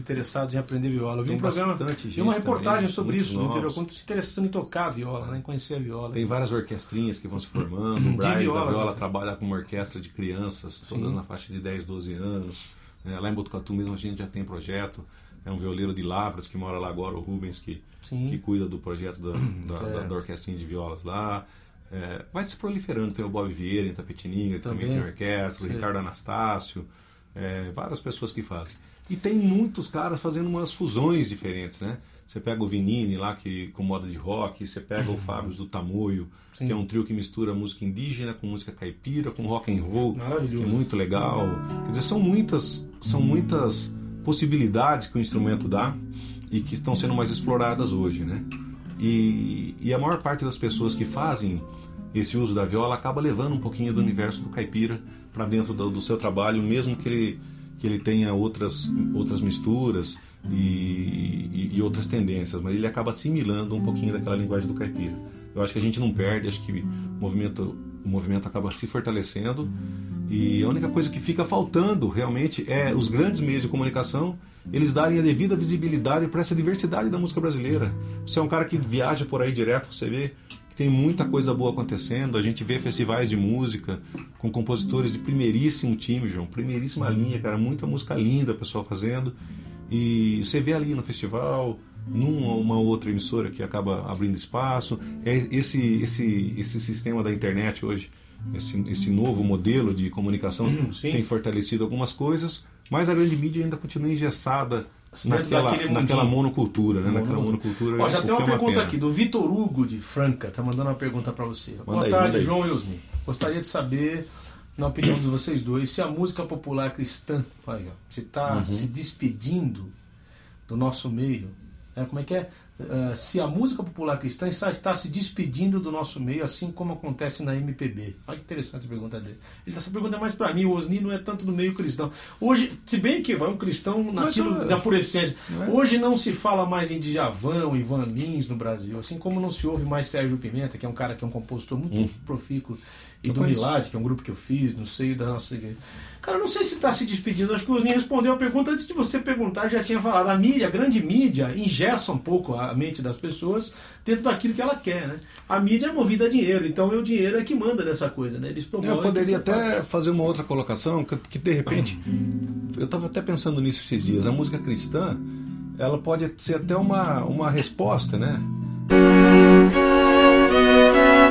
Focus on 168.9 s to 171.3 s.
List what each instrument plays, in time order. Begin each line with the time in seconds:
168.90 cello F#3, viola A#3, violin C#4 F#4
169.70 cello A#3, viola C#4, violin F#4 C#5
170.49 viola B3, cello B3, violin D#5
170.92 viola C#4, violin E5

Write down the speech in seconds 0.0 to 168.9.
interessados em aprender viola. Eu vi Tem um programa, vi uma reportagem também, sobre muitos isso no interior, novos. quanto se interessando em tocar a viola, né? em conhecer a viola. tem várias orquestrinhas que vão se formando. O Braz viola, da Viola né? trabalha com uma orquestra de crianças, todas Sim. na faixa de 10, 12 anos. É, lá em Botucatu mesmo a gente já tem projeto. É um violeiro de Lavras que mora lá agora, o Rubens, que, Sim. que cuida do projeto da, da, da, da orquestrinha de violas lá. É, vai se proliferando. Tem o Bob Vieira em Tapetininga, que também, Também. tem orquestra, o. Ricardo Anastácio. É, várias pessoas que fazem. E tem muitos caras fazendo umas fusões diferentes, né? Você pega o Vinini lá que com moda de rock, você pega o Fábio do Tamoio, Sim. que é um trio que mistura música indígena com música caipira, com rock and roll, que é muito legal. Quer dizer, são muitas, são muitas possibilidades que o instrumento dá e que estão sendo mais exploradas hoje, né? E, e a maior parte das pessoas que fazem esse uso da viola acaba levando um pouquinho do universo do caipira para dentro do, do seu trabalho, mesmo que ele, que ele tenha outras, outras misturas e, e- e outras tendências, mas ele acaba assimilando um pouquinho daquela linguagem do caipira. Eu acho que a gente não perde, acho que o movimento, o movimento acaba se fortalecendo e a única coisa que fica faltando realmente é os grandes meios de comunicação eles darem a devida visibilidade para essa diversidade da música brasileira. Você é um cara que viaja por aí direto, você vê tem muita coisa boa acontecendo. A gente vê festivais de música com compositores de primeiríssimo time, João, primeiríssima linha, cara, muita música linda, pessoal fazendo. E você vê ali no festival, numa uma outra emissora que acaba abrindo espaço. É esse esse esse sistema da internet hoje, esse, esse novo modelo de comunicação Sim. tem fortalecido algumas coisas, mas a grande mídia ainda continua engessada naquela, naquela monocultura, né? Naquela Mono- monocultura. Ó, já tem uma é pergunta pena. aqui do Vitor Hugo de Franca, tá mandando uma pergunta para você. Boa aí, tarde, manda. João e Osni. Gostaria de saber, na opinião de vocês dois, se a música popular cristã, aí, ó, se está Uhum. se despedindo do nosso meio. Né? Como é que é? Ah, se a música popular cristã está, está se despedindo do nosso meio, assim como acontece na MPB. Olha que interessante essa pergunta dele. Ele- Essa pergunta é mais para mim, o Osni não é tanto do meio cristão. Hoje, se bem que é um cristão naquilo ah, da pura essência. não é? Hoje não se fala mais em Djavão, Ivan Lins no Brasil, assim como não se ouve mais Sérgio Pimenta, que é um cara que é um compositor muito profícuo, e Eu do conheço. Milad, que é um grupo que eu fiz, no seio da nossa igreja. Cara, não sei se está se despedindo, acho que o Osni respondeu a pergunta antes de você perguntar, já tinha falado. A mídia, a grande mídia, ingessa um pouco a mente das pessoas dentro daquilo que ela quer, né? A mídia é movida a dinheiro, então é o dinheiro é que manda nessa coisa, né? Eles promovem. Eu poderia aquilo até fazer uma outra colocação, que, que de repente, eu estava até pensando nisso esses dias, a música cristã, ela pode ser até uma, uma resposta, né,